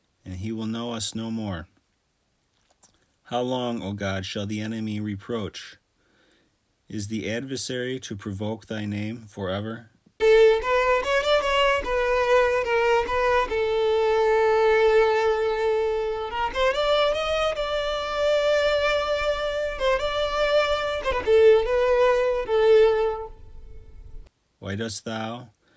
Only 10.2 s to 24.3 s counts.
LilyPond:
\new Staff \with { instrumentName = "violin" } { \time 4/4 \tempo 4 = 147 a'4 b'4 cis''8 d''8 cis''4 | b'2 ais'4 b'4 | a'1~ | a'2. ais'8 c''8 |
d''4 dis''4 d''2~ | d''2.~ d''8 c''8 | d''2~ d''8 c''16 b'16 a'4 | b'2 a'2 | }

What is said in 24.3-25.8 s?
Why dost thou